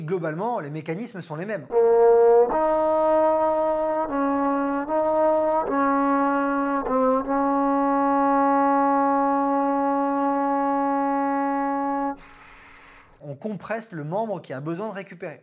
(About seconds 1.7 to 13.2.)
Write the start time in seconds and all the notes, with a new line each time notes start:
1.70 A#3
2.51 D#4
4.08 C#4
4.87 D#4
5.67 C#4
6.86 C4
7.24 C#4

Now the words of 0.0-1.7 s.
globalement les mécanismes sont les mêmes.